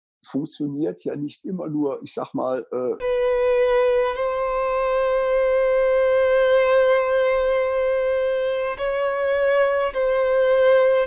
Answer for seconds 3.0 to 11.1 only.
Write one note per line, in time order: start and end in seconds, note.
3.00 4.15 B4
4.15 8.77 C5
8.77 9.93 C#5
9.93 11.06 C5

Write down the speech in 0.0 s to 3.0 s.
funktioniert ja nicht immer nur, ich sag mal,